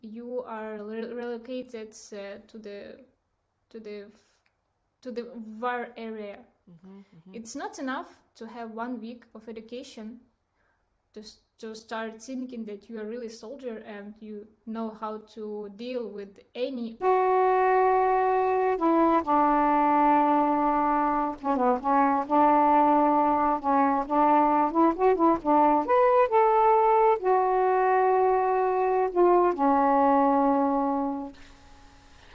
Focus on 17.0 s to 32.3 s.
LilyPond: \new Staff \with { instrumentName = "saxophone" } { \time 4/4 \tempo 4 = 134 fis'1 | e'4 d'2.~ | d'4.~ d'16 cis'8 b8 cis'4 d'16~ | d'2~ d'8. cis'4 d'16~ |
d'4~ d'16 e'8 fis'8 e'8 d'4 b'16~ | b'8. a'2 fis'4~ fis'16~ | fis'2. f'4 | cis'1 | }